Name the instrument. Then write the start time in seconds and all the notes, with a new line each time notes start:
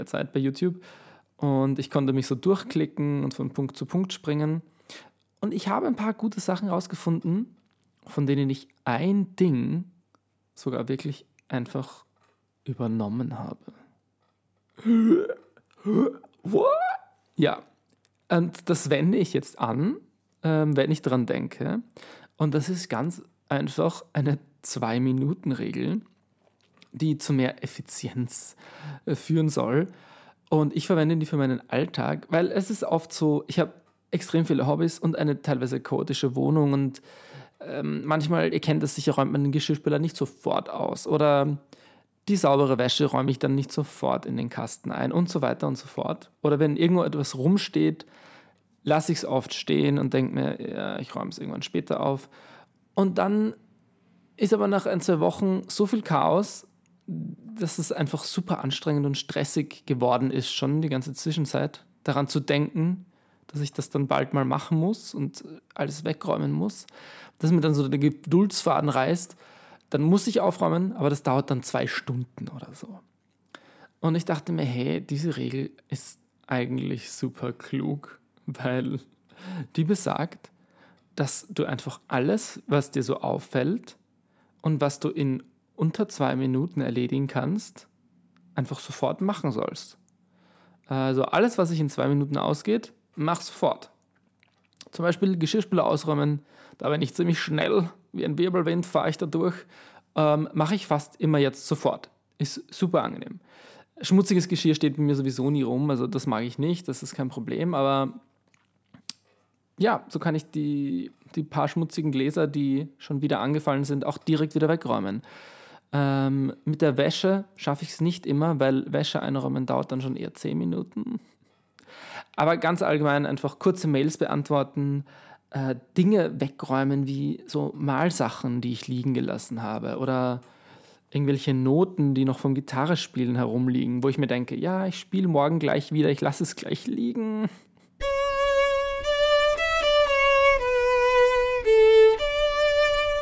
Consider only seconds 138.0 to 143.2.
violin
138.01 C#5
139.03 D5
139.57 E5
139.82 D5
140.07 C#5
140.58 B4
141.65 A4
142.18 D5